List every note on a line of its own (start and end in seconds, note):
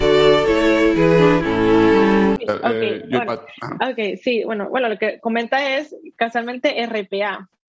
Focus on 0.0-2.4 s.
0.00 0.47 D3
0.00 0.45 F#4
0.00 0.95 A4
0.00 0.45 D5
0.45 0.95 A3
0.45 1.17 E4
0.45 0.93 C#5
0.95 1.43 E3
0.95 1.39 G#4
0.95 1.43 B4
1.17 1.41 D4
1.39 1.90 A2
1.39 2.36 C#4
1.39 2.35 E4
1.39 2.36 A4
1.90 2.36 G3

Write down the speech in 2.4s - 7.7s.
Sí, okay, eh, bueno, ok, sí, bueno, bueno, lo que comenta es casualmente RPA,